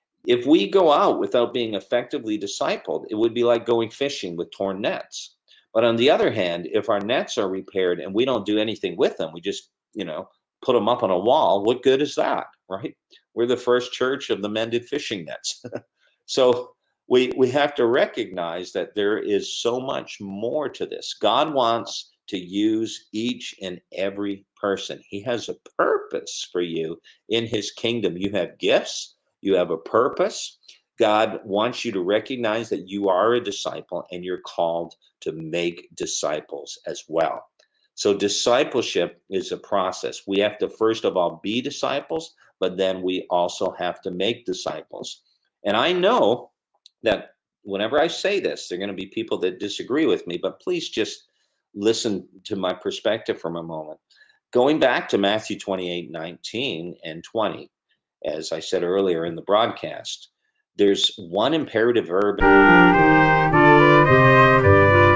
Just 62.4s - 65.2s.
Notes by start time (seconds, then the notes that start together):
62.40 G3 D4 G4 A#4
62.66 F3
62.93 D#3 D#4 C5
63.51 D3 F4 A4 D5
63.79 B4
64.04 C3 G4 C5 D#5
64.62 G2 B4 D5
64.90 F4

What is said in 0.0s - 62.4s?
if we go out without being effectively discipled, it would be like going fishing with torn nets. But on the other hand, if our nets are repaired and we don't do anything with them, we just, you know, put them up on a wall, what good is that, right? We're the first church of the mended fishing nets. so we we have to recognize that there is so much more to this. God wants to use each and every person. He has a purpose for you in his kingdom. You have gifts, you have a purpose. God wants you to recognize that you are a disciple and you're called to make disciples as well. So, discipleship is a process. We have to, first of all, be disciples, but then we also have to make disciples. And I know that whenever I say this, there are going to be people that disagree with me, but please just listen to my perspective for a moment. Going back to Matthew 28 19 and 20, as I said earlier in the broadcast, there's one imperative verb